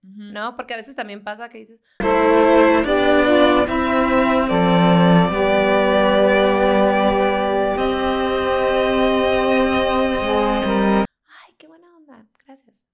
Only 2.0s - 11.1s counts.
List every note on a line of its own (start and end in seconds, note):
2.00 2.84 A3
2.00 2.83 E4
2.00 2.82 A4
2.00 2.84 C5
2.83 3.67 B3
2.83 3.65 D4
2.83 3.24 G4
2.83 3.66 D5
3.24 3.64 F4
3.64 5.31 C4
3.64 4.50 C4
3.64 4.46 E4
3.64 4.48 E5
4.48 5.28 F3
4.48 5.30 A4
4.48 7.77 D5
5.28 7.75 G3
5.28 7.77 B3
5.28 10.22 G4
7.76 10.21 C4
7.76 11.05 C4
7.76 11.05 D#5
10.21 10.62 G#3
10.21 10.63 G#4
10.64 11.05 G3
10.64 11.05 A#4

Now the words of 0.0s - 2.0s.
¿no? Porque a veces también pasa que dices,